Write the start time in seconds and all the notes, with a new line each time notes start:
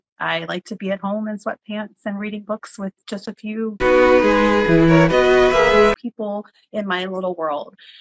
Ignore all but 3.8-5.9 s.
3.80 B3 D#4 F#4 B4
4.22 G#3 G#4
4.67 E3 E4
4.87 A#4 C#5
5.08 B3 F#4 B4 D#5
5.51 A#3 G#4 E5
5.72 G#3